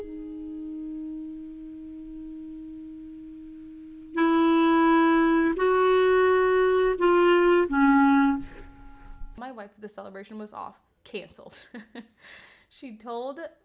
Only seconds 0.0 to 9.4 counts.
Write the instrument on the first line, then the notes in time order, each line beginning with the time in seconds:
clarinet
0.00 D#4
4.14 E4
5.56 F#4
6.98 F4
7.68 C#4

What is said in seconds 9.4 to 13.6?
my wife that the celebration was off, canceled. she told,